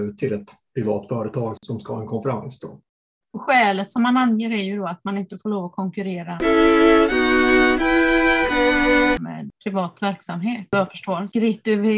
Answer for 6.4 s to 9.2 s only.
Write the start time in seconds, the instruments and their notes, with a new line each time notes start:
6.40 cello C#4, viola E4, violin A4 E5
7.07 viola B3, cello D#4, violin F#4 F#5
7.77 cello E4, viola E4, violin B4 G5
8.47 cello B3, viola D4, violin F#5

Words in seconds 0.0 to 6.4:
ut till ett privat företag som ska ha en konferens. Då. Och skälet som man anger är ju då att man inte får lov att konkurrera